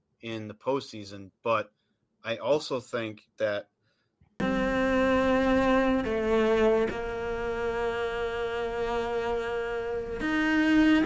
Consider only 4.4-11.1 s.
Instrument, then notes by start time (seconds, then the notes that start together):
cello
4.40 C4
6.04 A3
6.90 A#3
10.20 D#4